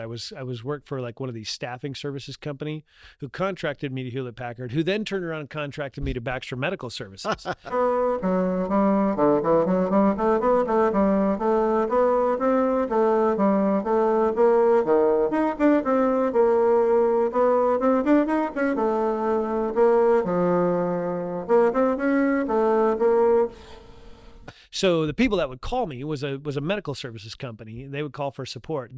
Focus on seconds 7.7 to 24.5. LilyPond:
\new Staff \with { instrumentName = "bassoon" } { \time 4/4 \tempo 4 = 122 b4 fis4 g4 d8 e8 | fis8 g8 a8 b8 a8 g4 a8~ | a8 b4 c'4 a4 g8~ | g8 a4 ais4 dis4 dis'8 |
d'8 c'4 ais2 b8~ | b8 c'8 d'8 dis'8 cis'8 a4.~ | a8 ais4 f2~ f8 | ais8 c'8 cis'4 a4 ais4 | }